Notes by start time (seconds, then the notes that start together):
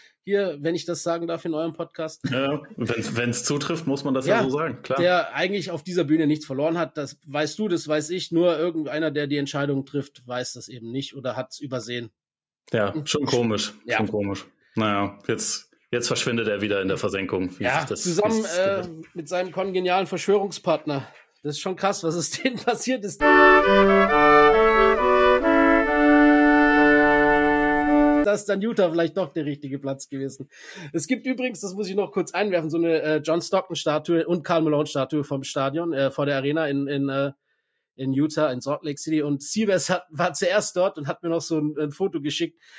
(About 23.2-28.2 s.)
23.20 D4 F#4 A4 D5
23.61 G3 G4 B4
23.87 C#5 E5
24.07 D3 A4 D5 F#5
24.52 A3 C#5 E5
24.74 G4
24.95 B3 F#4 B4 D5
25.39 C#4 E4 A4 E5
25.84 D4 F#5
26.75 D3
27.85 D4